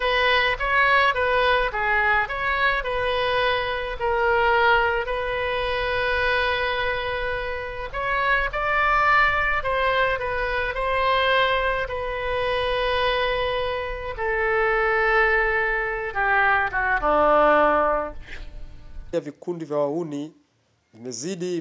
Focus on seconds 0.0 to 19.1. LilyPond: \new Staff \with { instrumentName = "oboe" } { \time 4/4 \tempo 4 = 106 b'4 cis''4 b'4 gis'4 | cis''4 b'2 ais'4~ | ais'4 b'2.~ | b'2 cis''4 d''4~ |
d''4 c''4 b'4 c''4~ | c''4 b'2.~ | b'4 a'2.~ | a'8 g'4 fis'8 d'2 | }